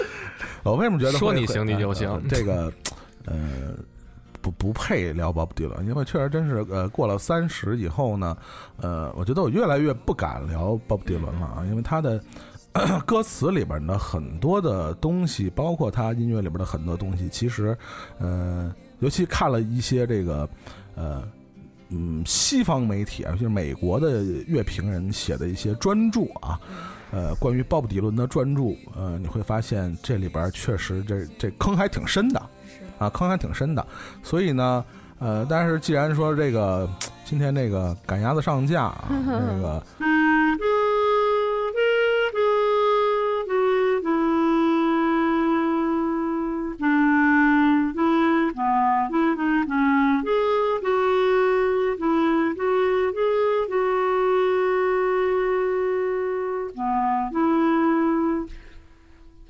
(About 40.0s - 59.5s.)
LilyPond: \new Staff \with { instrumentName = "clarinet" } { \time 4/4 \tempo 4 = 104 dis'4 gis'2 ais'4 | gis'2 fis'4 e'4~ | e'2.~ e'8. d'16~ | d'4.~ d'16 e'4 b4 e'16~ |
e'16 dis'8 cis'4 gis'4 fis'4~ fis'16~ | fis'8. e'4 fis'4 gis'4 fis'16~ | fis'1~ | fis'4 b4 e'2 | }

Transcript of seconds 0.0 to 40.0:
我为什么觉得说你行你就行？这个呃不不配聊鲍勃迪伦，因为确实真是呃过了三十以后呢，呃，我觉得我越来越不敢聊鲍勃迪伦了啊，因为他的。歌词里边的很多的东西，包括他音乐里边的很多东西，其实，呃，尤其看了一些这个，呃，嗯，西方媒体啊，就是美国的乐评人写的一些专著啊，呃，关于鲍勃迪伦的专著，呃，你会发现这里边确实这这坑还挺深的，啊，坑还挺深的。所以呢，呃，但是既然说这个今天这个赶鸭子上架啊， 那个。